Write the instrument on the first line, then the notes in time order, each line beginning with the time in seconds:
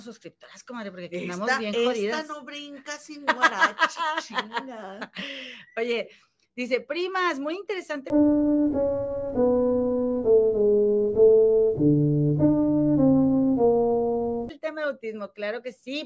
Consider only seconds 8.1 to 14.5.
tuba
8.10 D4
8.73 C#4
9.35 B3
10.24 A3
10.53 G#3
11.15 A3
11.77 D3
12.39 D4
12.97 C4
13.57 A#3